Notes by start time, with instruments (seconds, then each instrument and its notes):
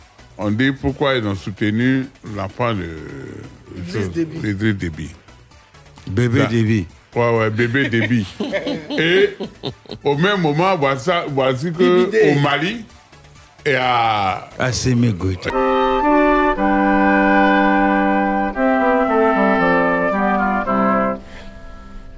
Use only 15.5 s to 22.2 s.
15.50 bassoon C4, clarinet G4, oboe D#5, flute A5
16.01 bassoon D4, clarinet F#4, oboe D5
16.55 bassoon G3, clarinet D4, oboe B4, flute G5
18.53 bassoon C4, clarinet C4, oboe G4, flute E5
18.78 bassoon B3
19.08 bassoon A3, oboe A4
19.35 bassoon G3
19.58 bassoon F3, flute D5
20.10 bassoon G3, clarinet B3, oboe G4
20.38 oboe F4
20.63 bassoon C3, clarinet G3, oboe E4, flute C5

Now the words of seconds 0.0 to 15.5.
on dit pourquoi ils ont soutenu l'enfant de Idriss Déby. Bébé Déby. Ouais, ouais, bébé Déby. Et au même moment, voici, voici que au Mali, et à, Assimi Goïta.